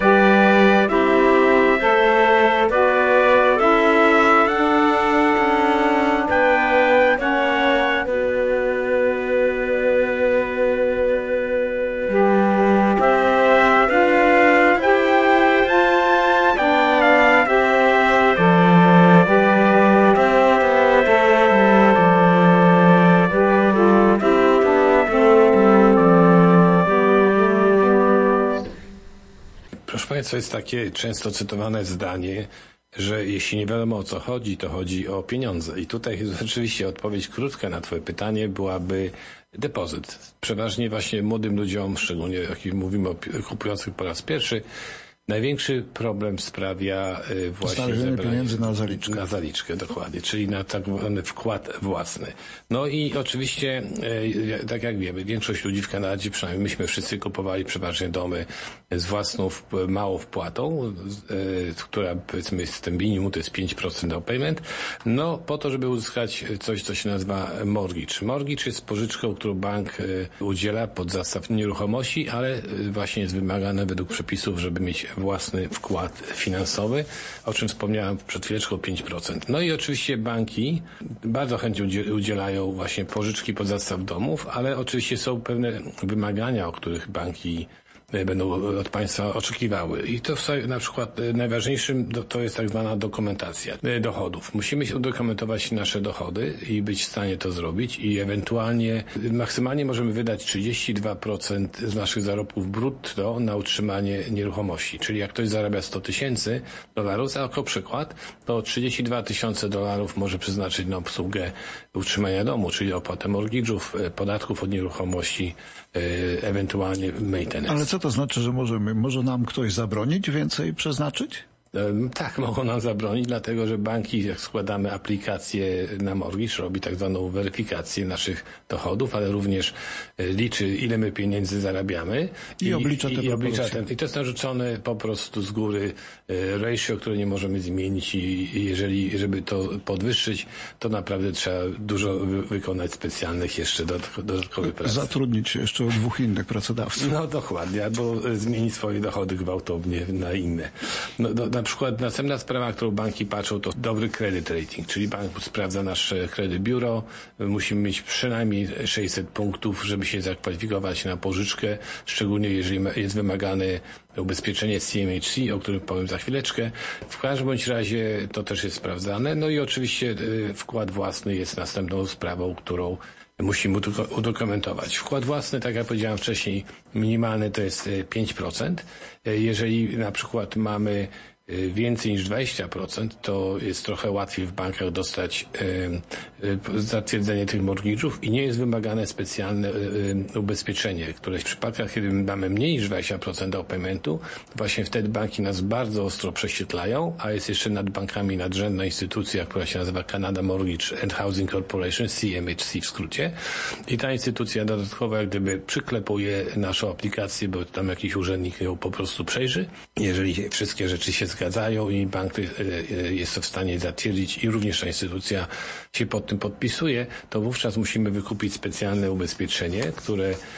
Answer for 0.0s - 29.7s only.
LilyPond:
<<
  \new Staff \with { instrumentName = "trumpet" } { \time 4/4 \tempo 4 = 67 d''4 e''2 d''4 | e''4 fis''2 g''4 | fis''4 d''2.~ | d''2~ d''8 e''4 f''8~ |
f''8 g''4 a''4 g''8 f''8 e''8~ | e''8 d''2 e''4.~ | e''8 d''2~ d''8 e''4~ | e''4 d''2. | }
  \new Staff \with { instrumentName = "clarinet" } { \time 4/4 b'4 g'4 c''4 b'4 | a'2. b'4 | cis''4 b'2.~ | b'2~ b'8 c''4 b'8~ |
b'8 c''2 d''4 c''8~ | c''4. b'4 c''4.~ | c''2 b'8 a'8 g'4 | a'2 g'2 | }
  \new Staff \with { instrumentName = "saxophone" } { \time 4/4 g'4 e'4 a'4 fis'4 | e'4 d'2. | cis'4 fis'2.~ | fis'4. g'2 f'8~ |
f'8 g'4 f'4 d'4 g'8~ | g'8 a'4 g'2 a'8~ | a'2 g'8 f'8 e'8 d'8 | c'2 b8 a8 b4 | }
  \new Staff \with { instrumentName = "cello" } { \time 4/4 g4 c'4 a4 b4 | cis'4 d'4 cis'4 b4 | ais4 b2.~ | b4. g4 c'4 d'8~ |
d'8 e'4 f'4 b4 c'8~ | c'8 f4 g4 c'8 b8 a8 | g8 f4. g4 c'8 b8 | a8 g8 f4 g2 | }
>>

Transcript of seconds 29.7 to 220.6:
Proszę Państwa, jest takie często cytowane zdanie, że jeśli nie wiadomo o co chodzi, to chodzi o pieniądze. I tutaj rzeczywiście odpowiedź krótka na Twoje pytanie byłaby depozyt. Przeważnie właśnie młodym ludziom, szczególnie jak mówimy o kupujących po raz pierwszy, Największy problem sprawia y, właśnie Znalezienie pieniędzy na zaliczkę. Na zaliczkę, dokładnie, czyli na tak zwany wkład własny. No i oczywiście, y, tak jak wiemy, większość ludzi w Kanadzie, przynajmniej myśmy wszyscy kupowali przeważnie domy z własną małą wpłatą, y, która powiedzmy jest ten minimum, to jest 5% down payment, no po to, żeby uzyskać coś, co się nazywa mortgage. Mortgage jest pożyczką, którą bank udziela pod zastaw nieruchomości, ale właśnie jest wymagane według przepisów, żeby mieć własny wkład finansowy, o czym wspomniałem przed chwileczką 5%. No i oczywiście banki bardzo chętnie udzielają właśnie pożyczki pod zastaw domów, ale oczywiście są pewne wymagania, o których banki będą od państwa oczekiwały. I to na przykład e, najważniejszym to jest tak zwana dokumentacja e, dochodów. Musimy udokumentować nasze dochody i być w stanie to zrobić i ewentualnie maksymalnie możemy wydać 32% z naszych zarobków brutto na utrzymanie nieruchomości. Czyli jak ktoś zarabia 100 tysięcy dolarów, za jako przykład, to 32 tysiące dolarów może przeznaczyć na obsługę utrzymania domu, czyli opłatę mortgage'ów, podatków od nieruchomości, ewentualnie maintenance. Ale co to znaczy, że możemy, może nam ktoś zabronić więcej przeznaczyć? Tak, mogą nam zabronić, dlatego że banki, jak składamy aplikację na mortgage, robi tak zwaną weryfikację naszych dochodów, ale również e, liczy, ile my pieniędzy zarabiamy. I, i oblicza te i, i oblicza ten, I to jest narzucone po prostu z góry e, ratio, które nie możemy zmienić i jeżeli, żeby to podwyższyć, to naprawdę trzeba dużo wykonać specjalnych jeszcze dodatkowych prac. Zatrudnić jeszcze dwóch innych pracodawców. No dokładnie, albo zmienić swoje dochody gwałtownie na inne. No, do, na przykład następna sprawa, którą banki patrzą, to dobry kredyt rating, czyli bank sprawdza nasze kredyt biuro. Musimy mieć przynajmniej 600 punktów, żeby się zakwalifikować na pożyczkę, szczególnie jeżeli jest wymagane ubezpieczenie CMHC, o którym powiem za chwileczkę. W każdym bądź razie to też jest sprawdzane. No i oczywiście y, wkład własny jest następną sprawą, którą musimy udokumentować. Wkład własny, tak jak powiedziałem wcześniej, minimalny to jest 5%. Y, jeżeli na przykład mamy więcej niż 20%, to jest trochę łatwiej w bankach dostać y, y, zatwierdzenie tych mortgage'ów i nie jest wymagane specjalne ubezpieczenie, które w przypadkach, kiedy mamy mniej niż 20% do paymentu, właśnie wtedy banki nas bardzo ostro prześwietlają, a jest jeszcze nad bankami nadrzędna instytucja, która się nazywa Canada Mortgage and Housing Corporation, CMHC w skrócie. I ta instytucja dodatkowo jak gdyby przyklepuje naszą aplikację, bo tam jakiś urzędnik ją po prostu przejrzy. Jeżeli wszystkie rzeczy się zgadzają, zgadzają i bank y, y, jest w stanie zatwierdzić i również ta instytucja się pod tym podpisuje, to wówczas musimy wykupić specjalne ubezpieczenie, które